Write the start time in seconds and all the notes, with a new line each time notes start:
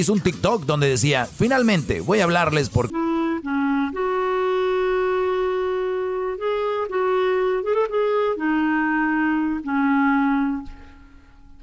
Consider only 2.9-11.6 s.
2.90 E4
3.42 C#4
3.92 F#4
6.38 G#4
6.88 F#4
7.63 G#4
7.74 A4
7.89 G#4
8.36 D#4
9.63 C#4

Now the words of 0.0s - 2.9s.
hizo un TikTok donde decía, finalmente voy a hablarles por